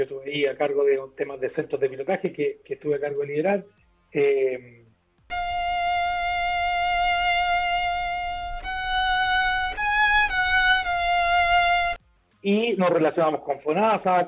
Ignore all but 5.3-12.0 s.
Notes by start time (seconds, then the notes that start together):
5.30 F5
8.63 F#5
9.76 G#5
10.29 F#5
10.84 F5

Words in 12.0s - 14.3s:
y nos relacionamos con FONASA,